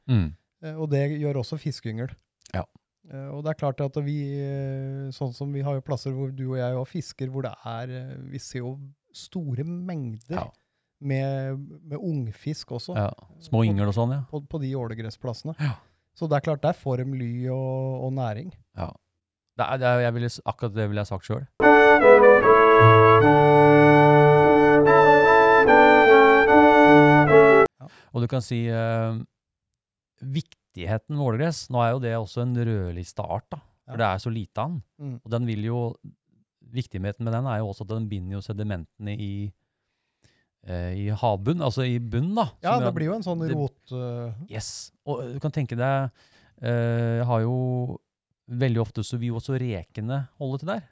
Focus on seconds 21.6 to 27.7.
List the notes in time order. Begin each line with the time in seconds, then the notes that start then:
21.60 D4 A4 F#5
22.00 G#3 B3 B4 E5
22.22 D5
22.40 A3 E4 A4 C#5
22.79 A2
23.19 D3 D4 F#5
24.46 D4
24.84 C#4 E4 A5
25.04 D4
25.24 E4
25.66 B3 D4 G5
26.03 A3 C#4
26.46 D4 F#5
26.85 D3
27.26 A3 C#4 E5
27.48 G4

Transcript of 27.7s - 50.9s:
Ja. Og du kan si eh, viktigheten med ålegress Nå er jo det også en rødlista art, da. For det er så lite av den. Mm. Og den vil jo Viktigheten med den er jo også at den binder jo sedimentene i eh, i havbunnen, altså i bunnen, da. Ja, det blir jo en sånn rot... Uh... Yes. Og du kan tenke deg eh, Jeg har jo Veldig ofte så vil jo også rekene holde til der.